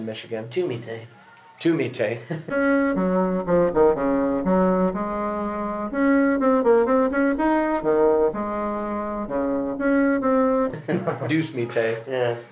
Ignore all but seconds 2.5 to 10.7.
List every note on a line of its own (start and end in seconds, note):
2.50 2.95 C#4
2.95 3.43 F#3
3.46 3.70 F3
3.74 3.95 D#3
3.95 4.43 C#3
4.44 4.92 F#3
4.93 5.90 G#3
5.91 6.39 C#4
6.39 6.63 C4
6.63 6.85 A#3
6.85 7.10 C4
7.10 7.35 C#4
7.38 7.82 D#4
7.82 8.31 D#3
8.33 9.27 G#3
9.27 9.76 C#3
9.78 10.20 C#4
10.20 10.69 C4